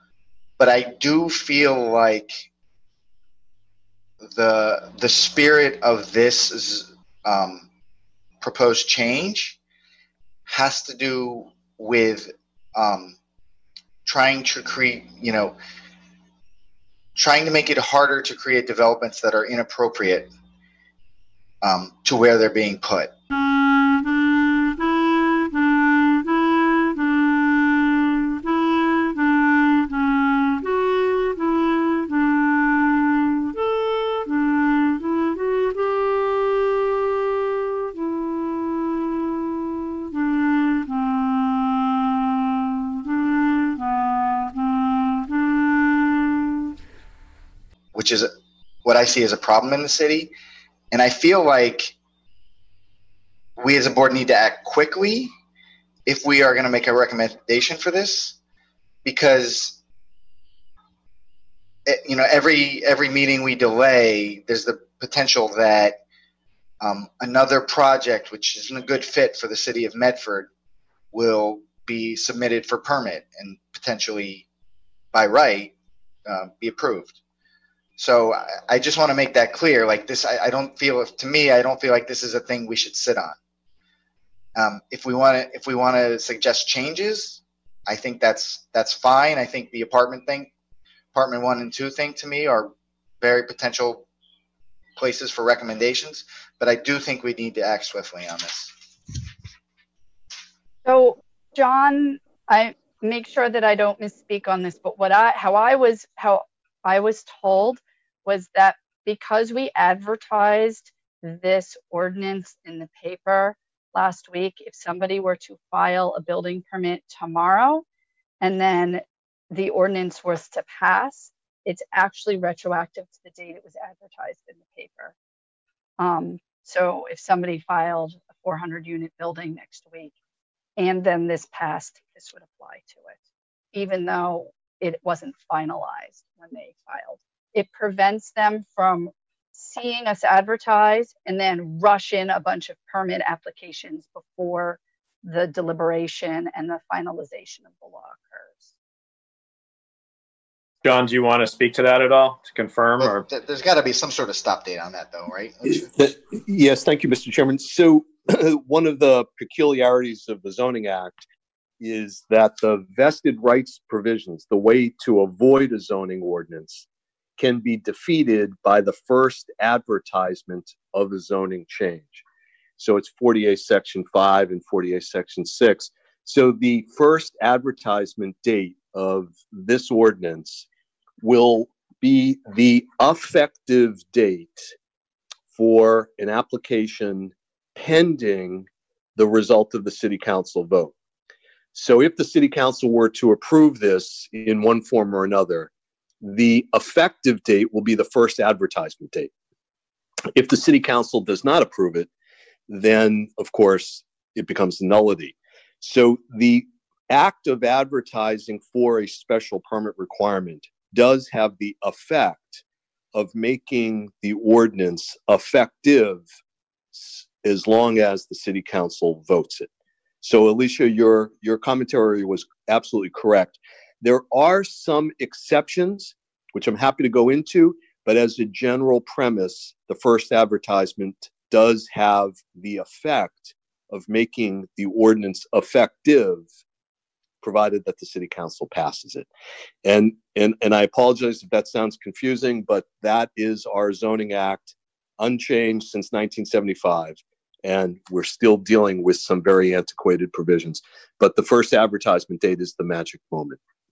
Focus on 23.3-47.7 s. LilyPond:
\new Staff \with { instrumentName = "clarinet" } { \time 4/4 \tempo 4 = 82 cis'4 d'4 e'4 d'4 | e'4 d'2 e'4 | d'4 cis'4 fis'4 e'4 | d'2 a'4 d'4 |
e'8 fis'8 g'2. | e'2. d'4 | c'2. d'4 | b4 c'4 d'2 | }